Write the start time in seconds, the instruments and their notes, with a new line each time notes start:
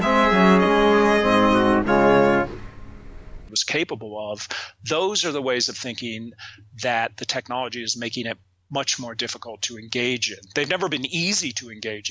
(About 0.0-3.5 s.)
0.00 cello G#3, trombone C4, trumpet G#4, violin E5
0.31 cello F#3, trombone C#4
0.59 cello G#3, violin D#5
1.21 cello G#2, trombone C4
1.52 trumpet F#4
1.84 cello C#3, trombone G#3, trumpet F4, violin C#5